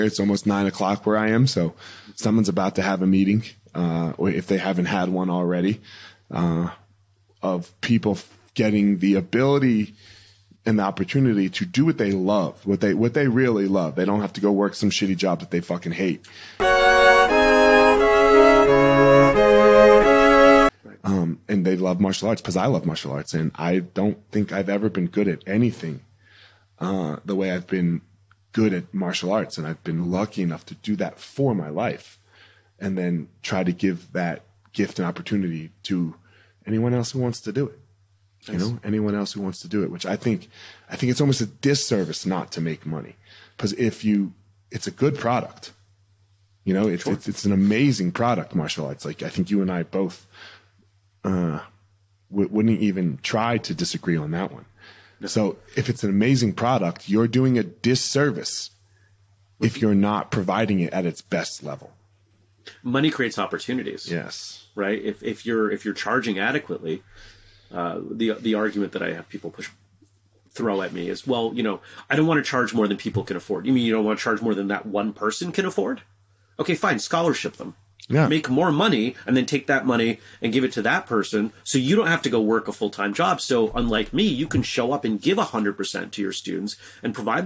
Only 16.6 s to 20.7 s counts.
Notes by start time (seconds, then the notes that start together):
16.60 A#3 F#4 C#5 F#5
17.28 C4 D#4 G#4 G#5
17.97 C#4 E5
18.33 D#4
18.66 C#3 E4 C#5
19.33 G#3 G#4 C5 D#5
20.03 C#4 C#5 E5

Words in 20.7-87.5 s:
Um, and they love martial arts because I love martial arts, and I don't think I've ever been good at anything uh, the way I've been good at martial arts, and I've been lucky enough to do that for my life, and then try to give that gift and opportunity to anyone else who wants to do it. You know, anyone else who wants to do it, which I think, I think it's almost a disservice not to make money, because if you, it's a good product. You know, it's, it's it's an amazing product, martial arts. Like I think you and I both uh, w- wouldn't even try to disagree on that one. So if it's an amazing product, you're doing a disservice if you're not providing it at its best level. Money creates opportunities. Yes. right? If, if you're if you're charging adequately uh, the the argument that i have people push throw at me is well you know i don't want to charge more than people can afford. You mean you don't want to charge more than that one person can afford? Okay fine scholarship them. Yeah. make more money and then take that money and give it to that person so you don't have to go work a full-time job. So unlike me you can show up and give 100% to your students and provide